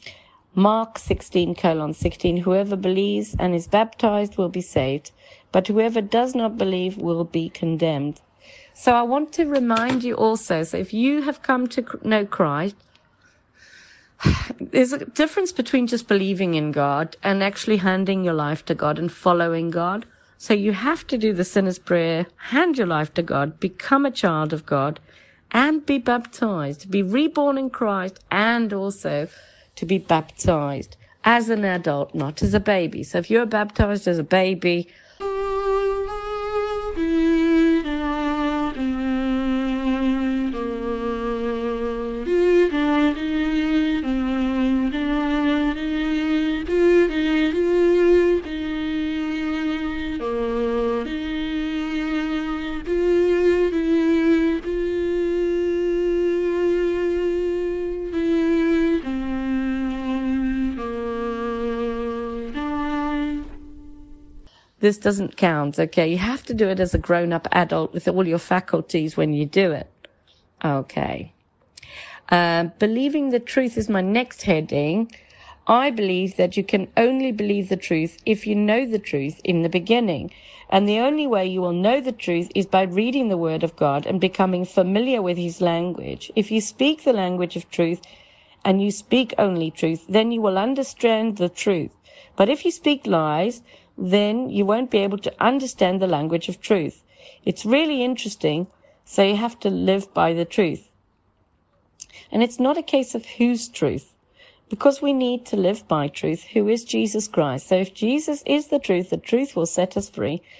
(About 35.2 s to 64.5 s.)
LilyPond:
\new Staff \with { instrumentName = "viola" } { \time 4/4 \tempo 4 = 68 g'4 gis'4 e'4 d'4 | c'2 ais2 | f'8 d'8 dis'4 c'4 d'4 | dis'4 f'8 dis'8 f'4 dis'4~ |
dis'4 ais4 dis'2 | f'4 e'4 f'2~ | f'2 e'4 c'4~ | c'4 ais2 d'4 | }